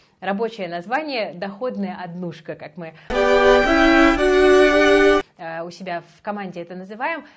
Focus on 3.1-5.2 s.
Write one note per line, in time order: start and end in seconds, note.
3.10 3.63 B3
3.10 3.64 G4
3.10 3.65 D5
3.10 4.17 G5
3.64 4.14 C#4
3.64 4.18 E4
3.64 4.16 E5
4.14 5.19 D4
4.14 4.70 F#4
4.14 5.21 D5
4.14 5.21 F#5
4.70 5.21 G4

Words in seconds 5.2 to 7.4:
э, у себя в команде это называем.